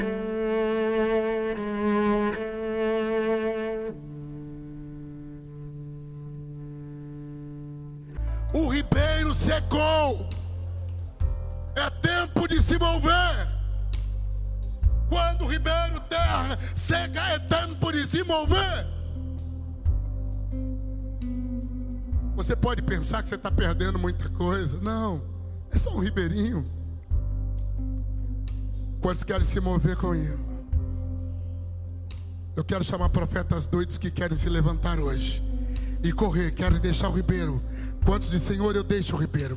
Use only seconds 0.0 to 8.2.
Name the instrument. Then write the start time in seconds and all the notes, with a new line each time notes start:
cello
0.00 A3
1.55 G#3
2.34 A3
3.89 D3